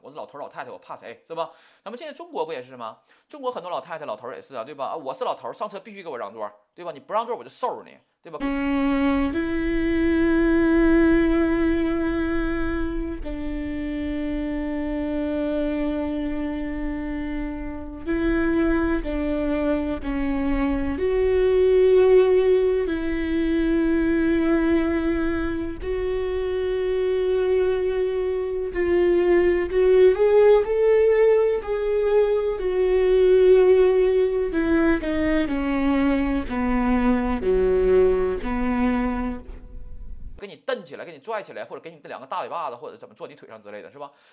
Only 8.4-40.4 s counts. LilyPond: \new Staff \with { instrumentName = "viola" } { \time 4/4 \tempo 4 = 62 cis'4 e'2.~ | e'4 d'2.~ | d'2 e'4 d'4 | cis'4 fis'2 e'4~ |
e'2 fis'2~ | fis'4 f'4 fis'8 gis'8 a'4 | gis'4 fis'2 e'8 dis'8 | cis'4 b4 fis4 b4 | }